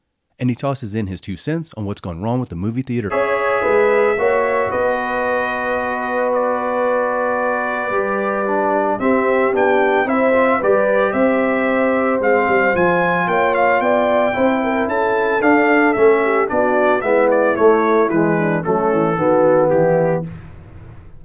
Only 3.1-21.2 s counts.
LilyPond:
<<
  \new Staff \with { instrumentName = "trumpet" } { \time 4/4 \tempo 4 = 112 e''2. dis''4~ | dis''2 d''2~ | d''2. e''4 | g''4 e''4 d''4 e''4~ |
e''4 f''4 gis''4 g''8 f''8 | g''2 a''4 f''4 | e''4 d''4 e''8 d''8 cis''4 | b'4 a'2 g'4 | }
  \new Staff \with { instrumentName = "horn" } { \time 4/4 cis''4 b'4 cis''4 b'4~ | b'1~ | b'2. g'4~ | g'4 c''4 b'4 c''4~ |
c''2. cis''4 | d''4 c''8 ais'8 a'2~ | a'8 g'8 fis'4 e'2~ | e'8 d'8 cis'4 fis'4 e'4 | }
  \new Staff \with { instrumentName = "trombone" } { \time 4/4 gis'2 fis'2~ | fis'1~ | fis'4 g'4 d'4 c'4 | d'4 e'8 f'8 g'2~ |
g'4 c'4 f'2~ | f'4 e'2 d'4 | cis'4 d'4 b4 a4 | gis4 a4 b2 | }
  \new Staff \with { instrumentName = "tuba" } { \time 4/4 cis'4 gis4 ais4 b4~ | b1~ | b4 g2 c'4 | b4 c'4 g4 c'4~ |
c'4 gis8 g8 f4 ais4 | b4 c'4 cis'4 d'4 | a4 b4 gis4 a4 | e4 fis8 e8 dis4 e4 | }
>>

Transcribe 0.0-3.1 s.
and he tosses in his two cents on what's gone wrong with the movie theater